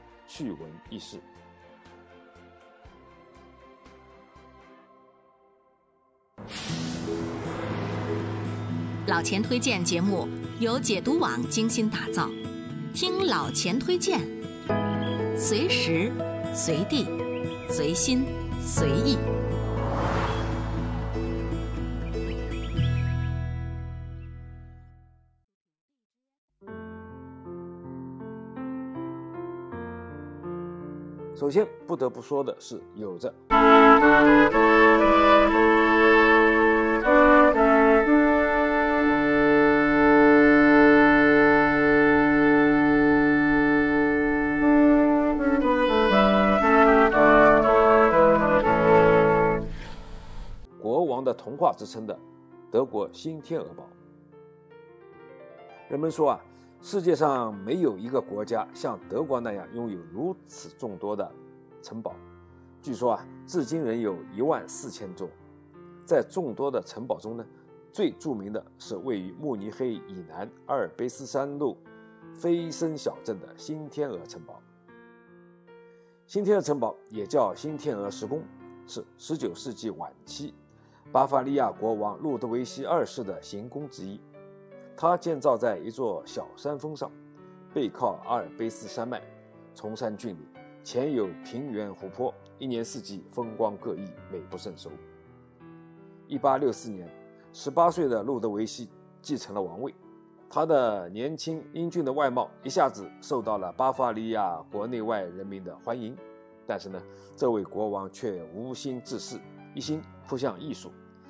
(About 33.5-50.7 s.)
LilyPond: <<
  \new Staff \with { instrumentName = "flute" } { \time 4/4 \tempo 4 = 119 a'4. b'8 cis''4 d''4 | cis''2. d''4 | e''4 fis''2.~ | fis''1~ |
fis''1~ | fis''1~ | fis''4 e''2 d''4 | cis''4 b'4 a'2 | }
  \new Staff \with { instrumentName = "oboe" } { \time 4/4 e'4 fis'8 gis'8 a'4 b'4 | a'2. fis'4 | a'1~ | a'1~ |
a'1~ | a'1 | b'2 a'8 g'8 fis'4 | e'4. d'8 cis'2 | }
  \new Staff \with { instrumentName = "clarinet" } { \time 4/4 cis'4 d'4 e'2~ | e'2. d'4 | cis'4 d'2.~ | d'1~ |
d'1~ | d'1~ | d'2 cis'4 a4~ | a4 gis4 e2 | }
  \new Staff \with { instrumentName = "bassoon" } { \time 4/4 a4 d4 a4 gis4 | a2. b4 | a4 d'2 d4~ | d1~ |
d1~ | d2 d'4. cis'8 | b8 a8 g4 a4 d4 | a4 e4 a,2 | }
>>